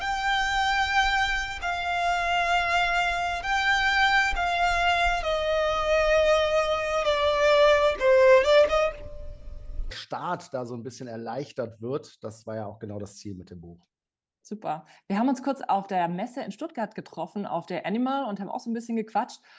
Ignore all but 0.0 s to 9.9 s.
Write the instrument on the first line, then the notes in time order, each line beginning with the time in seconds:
violin
0.00 G5
1.62 F5
3.42 G5
4.36 F5
5.23 D#5
7.04 D5
7.99 C5
8.43 D5
8.68 D#5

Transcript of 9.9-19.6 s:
Start da so ein bisschen erleichtert wird, das war ja auch genau das Ziel mit dem Buch. Super. Wir haben uns kurz auf der Messe in Stuttgart getroffen, auf der Animal und haben auch so ein bisschen gequatscht.